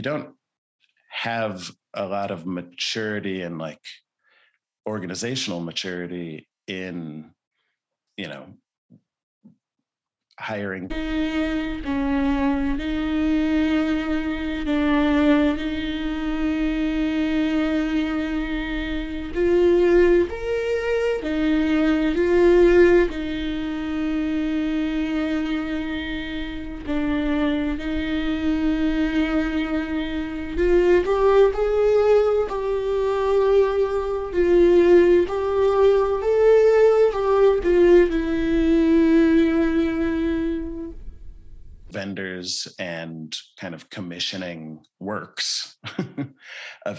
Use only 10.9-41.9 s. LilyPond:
\new Staff \with { instrumentName = "viola" } { \time 4/4 \tempo 4 = 64 dis'4 cis'4 dis'2 | d'4 dis'2.~ | dis'4 f'4 ais'4 dis'4 | f'4 dis'2.~ |
dis'4 d'4 dis'2~ | dis'4 f'8 g'8 gis'4 g'4~ | g'4 f'4 g'4 a'4 | g'8 f'8 e'2. | }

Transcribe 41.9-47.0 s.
vendors and kind of commissioning works of